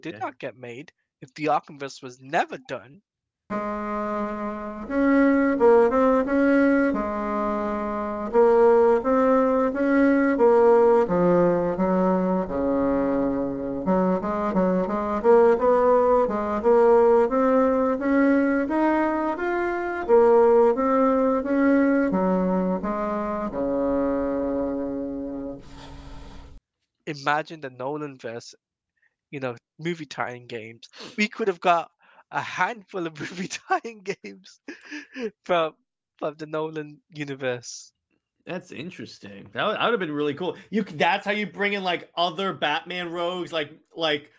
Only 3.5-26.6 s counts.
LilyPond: \new Staff \with { instrumentName = "bassoon" } { \time 4/4 \tempo 4 = 87 gis2 cis'4 ais8 c'8 | cis'4 gis2 ais4 | c'4 cis'4 ais4 f4 | fis4 cis2 fis8 gis8 |
fis8 gis8 ais8 b4 gis8 ais4 | c'4 cis'4 dis'4 f'4 | ais4 c'4 cis'4 fis4 | gis4 cis2. | }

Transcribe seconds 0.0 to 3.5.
did Okay. not get made, if the Arkhamverse was never done,